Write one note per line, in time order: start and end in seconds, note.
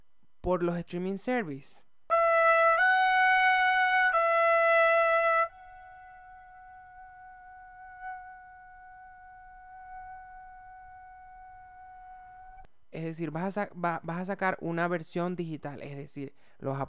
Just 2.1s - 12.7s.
2.10 2.77 E5
2.77 4.12 F#5
4.12 5.48 E5
5.48 12.64 F#5